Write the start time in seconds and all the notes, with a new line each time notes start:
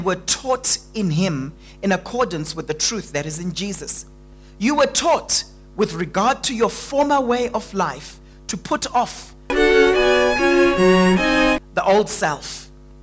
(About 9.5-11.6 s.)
9.50 D4 F#4 A4 F#5
9.72 C#4
9.93 B3 D5 G#5
10.37 C#4 F4 C#5
10.74 F#3 F#4 A#5
11.16 C4 D#4 D#5 G#5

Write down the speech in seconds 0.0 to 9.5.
were taught in Him in accordance with the truth that is in Jesus. You were taught with regard to your former way of life to put off